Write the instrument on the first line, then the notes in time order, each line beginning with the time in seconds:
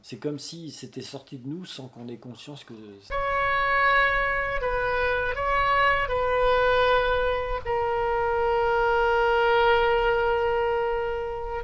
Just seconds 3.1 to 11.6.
oboe
3.10 C#5
4.61 B4
5.35 C#5
6.08 B4
7.65 A#4